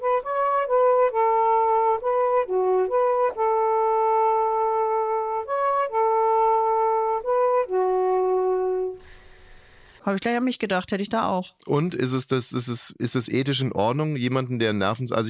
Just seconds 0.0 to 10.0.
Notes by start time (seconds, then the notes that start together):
0.00 B4
0.22 C#5
0.66 B4
1.11 A4
2.01 B4
2.45 F#4
2.88 B4
3.35 A4
5.45 C#5
5.88 A4
7.23 B4
7.66 F#4